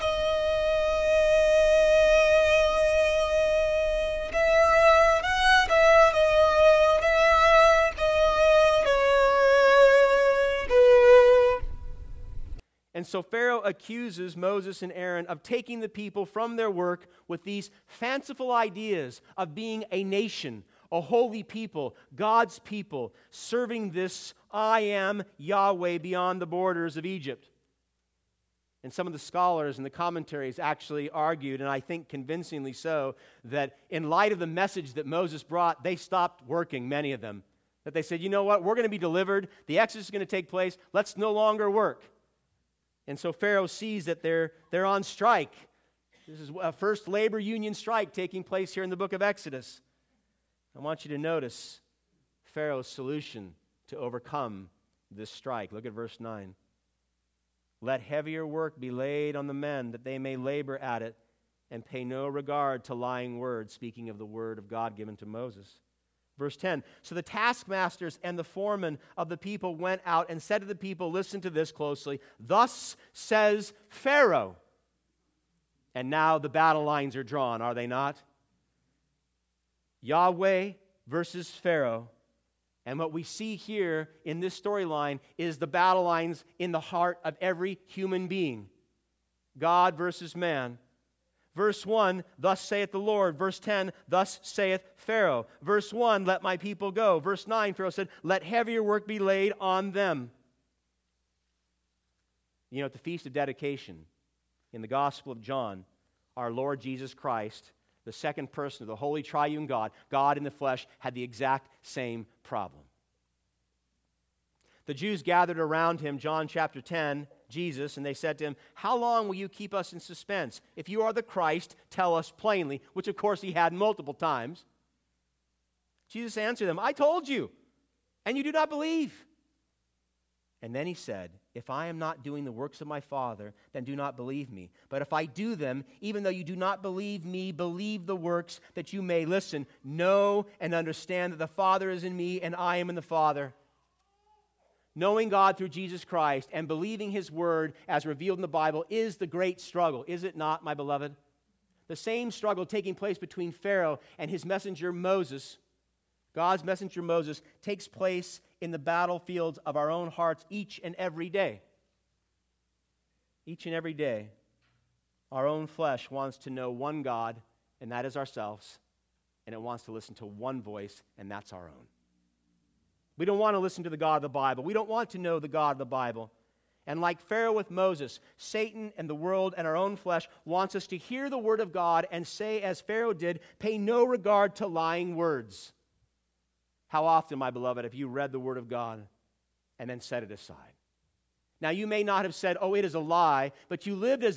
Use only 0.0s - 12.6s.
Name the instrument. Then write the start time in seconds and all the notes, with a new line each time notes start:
violin
0.00 D#5
4.32 E5
5.22 F#5
5.69 E5
6.13 D#5
7.01 E5
7.97 D#5
8.85 C#5
10.69 B4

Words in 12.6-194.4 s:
And so Pharaoh accuses Moses and Aaron of taking the people from their work with these fanciful ideas of being a nation, a holy people, God's people, serving this I am Yahweh beyond the borders of Egypt. And some of the scholars and the commentaries actually argued, and I think convincingly so, that in light of the message that Moses brought, they stopped working, many of them. That they said, you know what, we're going to be delivered, the Exodus is going to take place, let's no longer work. And so Pharaoh sees that they're, they're on strike. This is a first labor union strike taking place here in the book of Exodus. I want you to notice Pharaoh's solution to overcome this strike. Look at verse 9. Let heavier work be laid on the men, that they may labor at it and pay no regard to lying words, speaking of the word of God given to Moses. Verse 10 So the taskmasters and the foremen of the people went out and said to the people, Listen to this closely. Thus says Pharaoh. And now the battle lines are drawn, are they not? Yahweh versus Pharaoh. And what we see here in this storyline is the battle lines in the heart of every human being God versus man. Verse 1, thus saith the Lord. Verse 10, thus saith Pharaoh. Verse 1, let my people go. Verse 9, Pharaoh said, let heavier work be laid on them. You know, at the Feast of Dedication in the Gospel of John, our Lord Jesus Christ, the second person of the Holy Triune God, God in the flesh, had the exact same problem. The Jews gathered around him, John chapter 10, Jesus, and they said to him, How long will you keep us in suspense? If you are the Christ, tell us plainly, which of course he had multiple times. Jesus answered them, I told you, and you do not believe. And then he said, If I am not doing the works of my Father, then do not believe me. But if I do them, even though you do not believe me, believe the works that you may listen, know and understand that the Father is in me and I am in the Father knowing God through Jesus Christ and believing His Word as revealed in the Bible is the great struggle, is it not, my beloved? The same struggle taking place between Pharaoh and his messenger Moses, God's messenger Moses, takes place in the battlefields of our own hearts each and every day. Each and every day, our own flesh wants to know one God, and that is ourselves, and it wants to listen to one voice, and that's our own. We don't want to listen to the God of the Bible. We don't want to know the God of the Bible. And like Pharaoh with Moses, Satan and the world and our own flesh wants us to hear the word of God and say, as Pharaoh did, pay no regard to lying words. How often, my beloved, have you read the word of God and then set it aside? Now, you may not have said, oh, it is a lie, but you lived as